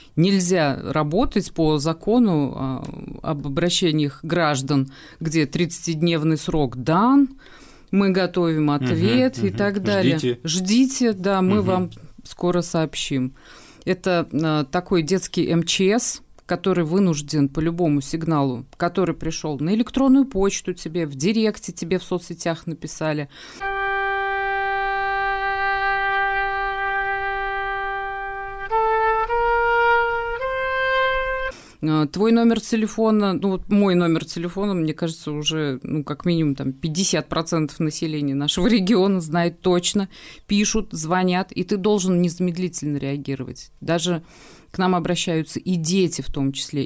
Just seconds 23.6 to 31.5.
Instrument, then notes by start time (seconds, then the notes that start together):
oboe
23.60 G4
28.69 A4
29.28 A#4
30.39 C5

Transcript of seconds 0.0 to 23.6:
нельзя работать по закону э, об обращениях граждан, где 30-дневный срок дан, мы готовим ответ угу, и угу. так далее. Ждите. Ждите, да, мы угу. вам скоро сообщим. Это э, такой детский МЧС, который вынужден по любому сигналу, который пришел на электронную почту тебе, в директе тебе в соцсетях написали,